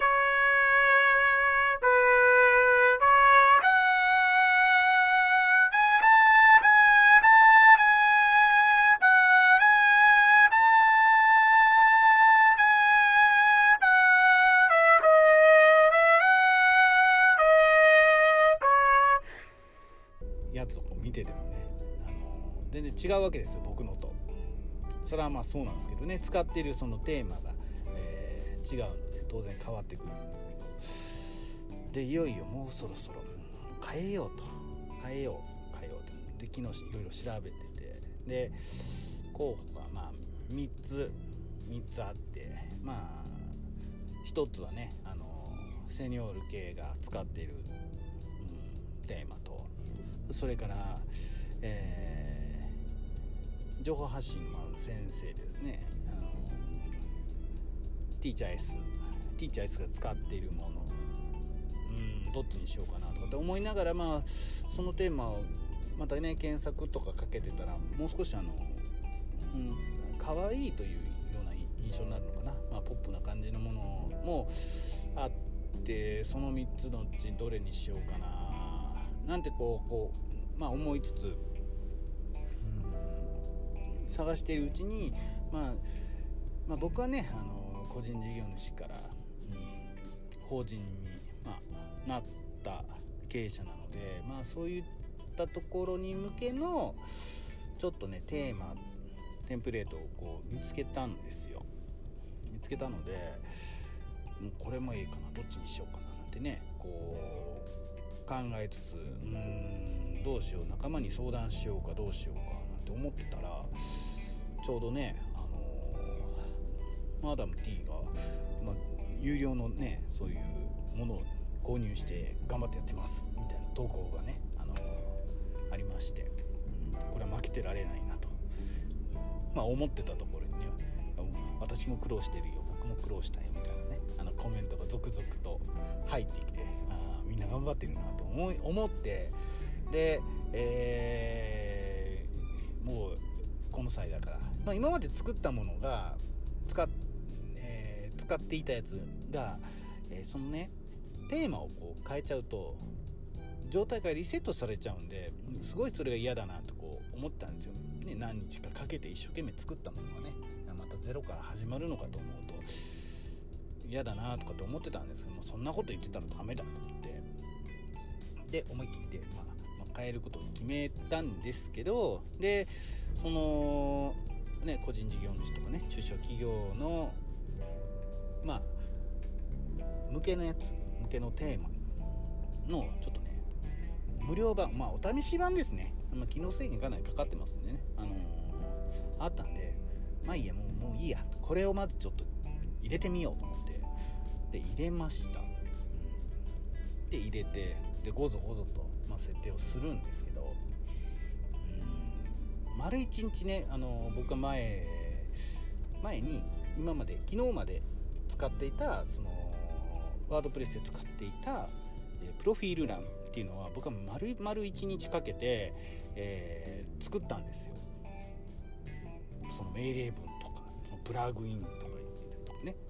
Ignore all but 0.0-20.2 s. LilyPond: \new Staff \with { instrumentName = "trumpet" } { \time 4/4 \tempo 4 = 100 cis''2. b'4~ | b'4 cis''4 fis''2~ | fis''4. gis''8 a''4 gis''4 | a''4 gis''2 fis''4 |
gis''4. a''2~ a''8~ | a''4 gis''2 fis''4~ | fis''8 e''8 dis''4. e''8 fis''4~ | fis''4 dis''2 cis''4 | }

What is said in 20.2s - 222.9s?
やつを見ててもねあの全然違うわけですよ僕のと。それはまあそうなんですけどね使っているそのテーマが、えー、違うので当然変わってくるんですけど。でいよいよもうそろそろ変えようと。変えよう。変えようと。で昨日いろいろ調べてて。で候補がまあ 3つ 3つあって。まあ 1つはねあのセニョール系が使っている、う ん、テーマと。それから、えー情報発信の先生ですね。あの ティーチャー S ティーチャー S が使っているもの。どっちにしようかなとかって思いながらまあそのテーマをまたね検索とかかけてたらもう少しあの、うん、可愛いというような印象になるのかな、まあ、ポップな感じのものもあっ てその3つのうちどれにしようかな。なんてこうこうまあ思いつつ探しているうちに、まあ、まあ、僕はねあの個人事業主から、うん、法人に、なった経営者なので、まあ、そういったところに向けのちょっとねテーマテンプレートをこう見つけたんですよ。見つけたのでもうこれもいいかなどっちにしようかななんてねこう考えつつうんどうしよう仲間に相談しようかどうしようかなんて思ってたら ちょうどね、あのー、マダム T が、ま、有料のねそういうものを購入して頑張ってやってます。みたいな投稿がね、あのー、ありまして、うん。これは負けてられないなと、まあ、思ってたところにね私も苦労してるよ。僕も苦労したいみたいなね。あのコメントが続々と入ってきてあみんな頑張ってるなと思い思って。で、えー、もうこの際だから、まあ、今まで作ったものが使っ、えー、使っていたやつが、えー、そのねテーマをこう変えちゃうと状態がリセットされちゃうんですごいそれが嫌だなとこう思ったんですよ、ね、何日かかけて一生懸命作ったものがねまたゼロから始まるのかと思うと嫌だなとかって思ってたんですけどもそんなこと言ってたらダメだと思ってで思い切って、まあ、まあ、変えることを決めたんですけどでそのね個人事業主とかね中小企業のまあ向けのやつ向けのテーマのちょっとね無料版まあお試し版ですね、まあ、機能制限かなりかかってますんでね。あのー、あったんでまあいいやもうもういいや。これをまずちょっと入れてみようと思って。で入れました、うん、で入れてでごぞごぞと、まあ、設定をするんですけど。丸一日ねあの僕は前前に今まで昨日まで使っていたそのワードプレスで使っていた えプロフィール欄っていうのは僕は丸々1日かけて、えー、作ったんですよ。その命令文とかそのプラグインとかとかね。